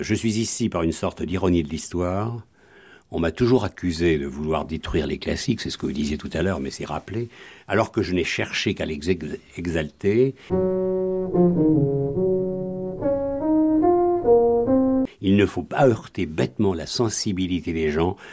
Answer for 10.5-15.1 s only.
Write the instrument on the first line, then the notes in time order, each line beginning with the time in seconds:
tuba
10.50 F#3
11.33 F3
11.55 D#3
11.74 C#3
12.14 F#3
13.01 C#4
13.40 D#4
13.82 F4
14.24 A#3
14.66 C4